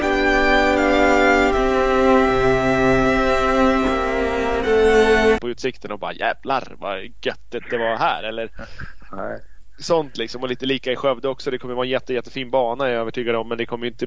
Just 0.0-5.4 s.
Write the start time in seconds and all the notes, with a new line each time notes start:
0.00 B3 D4 G4 G5
0.76 F5
1.52 C4 E5
2.28 C3
3.05 C4
3.88 A#3
4.62 A3 A4 F#5